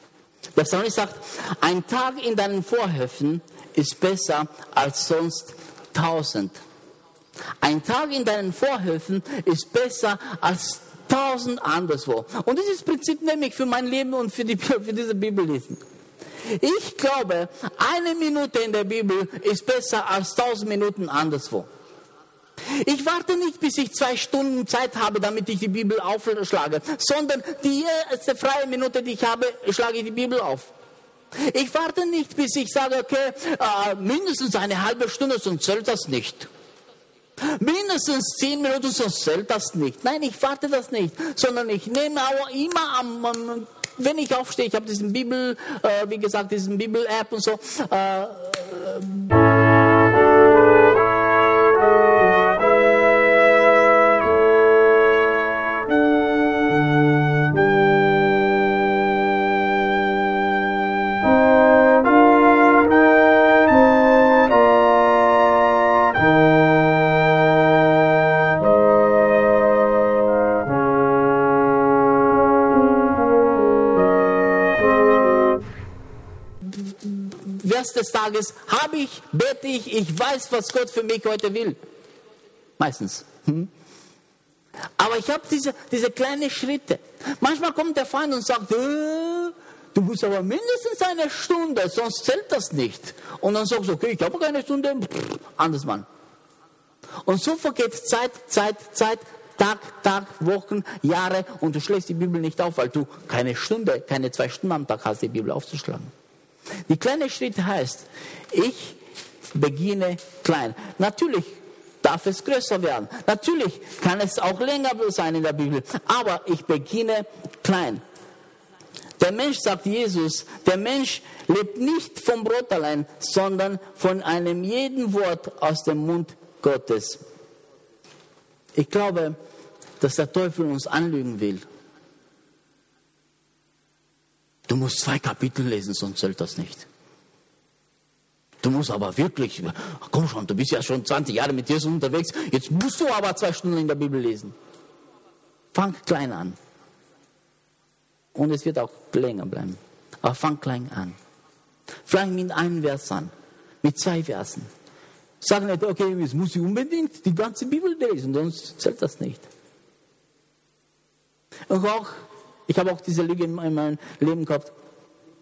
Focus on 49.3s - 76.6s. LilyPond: <<
  \new Staff \with { instrumentName = "trumpet" } { \time 4/4 \tempo 4 = 73 a'4. b'8 cis''4 dis''4 | e''2 cis''2 | fis''2 g''2~ | g''2.~ g''8 f''8~ |
f''8 g''4 a''4 ais''4.~ | ais''8 g''2. dis''8~ | dis''4. f''2~ f''8~ | f''2 dis''2 | }
  \new Staff \with { instrumentName = "horn" } { \time 4/4 e'4 fis'8 gis'8 a'2 | b'2 a'2~ | a'2 b'2~ | b'2~ b'8 c''4 ais'8~ |
ais'4. c''4 d''4.~ | d''8 ais'2. c''8~ | c''2 gis'2~ | gis'4 ais'2 gis'8 fis'8 | }
  \new Staff \with { instrumentName = "trombone" } { \time 4/4 cis'4 d'4 e'4 fis'4 | e'1 | d'1~ | d'2~ d'8 dis'4 f'8~ |
f'8 dis'2 f'4.~ | f'8 dis'2.~ dis'8~ | dis'2 cis'2~ | cis'2. c'4 | }
  \new Staff \with { instrumentName = "tuba" } { \time 4/4 a,4 a2 gis8 fis8 | gis2 a2 | d'4 d4 g2~ | g2~ g8 c'4 d'8~ |
d'8 dis'4 c'4 ais4.~ | ais8 dis2. gis8~ | gis2 cis2 | cis'8 c'8 ais8 gis8 fis4 gis4 | }
>>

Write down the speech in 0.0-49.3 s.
Der Psalmist sagt, ein Tag in deinen Vorhöfen ist besser als sonst tausend. Ein Tag in deinen Vorhöfen ist besser als tausend anderswo. Und dieses Prinzip nehme ich für mein Leben und für, die, für diese Bibellesen. Ich glaube, eine Minute in der Bibel ist besser als tausend Minuten anderswo. Ich warte nicht, bis ich zwei Stunden Zeit habe, damit ich die Bibel aufschlage, sondern die erste freie Minute, die ich habe, schlage ich die Bibel auf. Ich warte nicht, bis ich sage, okay, äh, mindestens eine halbe Stunde, sonst zählt das nicht. Mindestens zehn Minuten, sonst zählt das nicht. Nein, ich warte das nicht, sondern ich nehme auch immer am, am wenn ich aufstehe, ich habe diesen Bibel, äh, wie gesagt, diesen Bibel-App und so, äh,